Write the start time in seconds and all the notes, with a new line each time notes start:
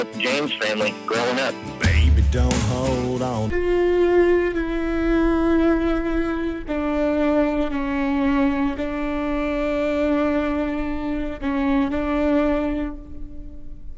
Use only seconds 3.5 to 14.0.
3.50 F4
4.54 E4
6.68 D4
7.70 C#4
8.77 D4
11.40 C#4
11.91 D4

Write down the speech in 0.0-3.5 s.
with the James family growing up. Baby, don't hold on